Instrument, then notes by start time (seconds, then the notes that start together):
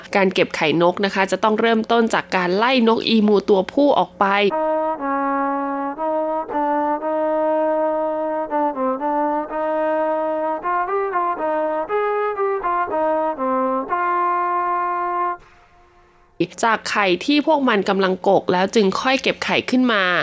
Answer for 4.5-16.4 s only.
trombone
4.50 D#4
4.98 C#4
5.96 D#4
6.52 D4
7.00 D#4
8.49 D4
8.74 C4
8.98 D4
9.49 D#4
10.62 F4
10.87 G4
11.12 F4
11.38 D#4
11.88 G#4
12.35 G4
12.62 F4
12.90 D#4
13.36 C4
13.89 F4